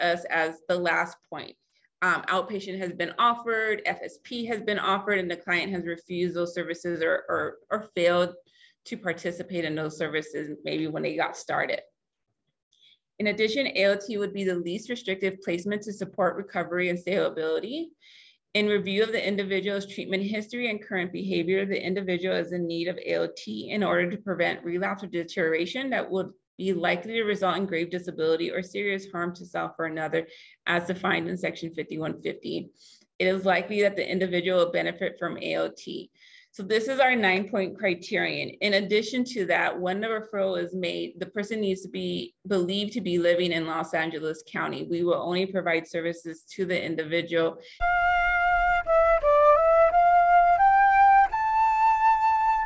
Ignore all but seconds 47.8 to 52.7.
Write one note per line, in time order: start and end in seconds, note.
47.80 48.84 F5
48.85 49.20 E5
49.22 49.56 D5
49.56 49.91 E5
49.91 50.57 F5
50.57 51.27 G5
51.31 52.66 A5